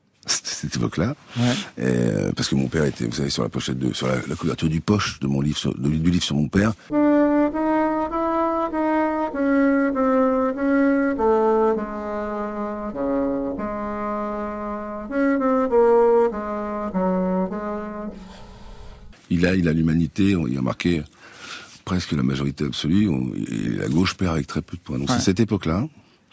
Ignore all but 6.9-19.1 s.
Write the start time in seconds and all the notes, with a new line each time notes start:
6.90 D4
7.52 D#4
8.10 E4
8.70 D#4
9.32 C#4
9.93 C4
10.55 C#4
11.17 A3
11.75 G#3
12.93 C#3
13.57 G#3
15.08 C#4
15.38 C4
15.69 A#3
16.30 G#3
16.92 F#3
17.49 G#3